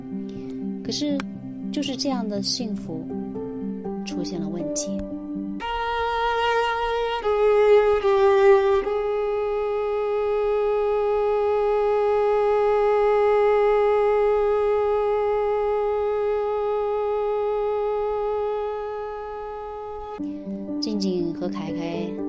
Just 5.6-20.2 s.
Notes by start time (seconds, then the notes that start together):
5.60 A#4
7.22 G#4
8.02 G4
8.84 G#4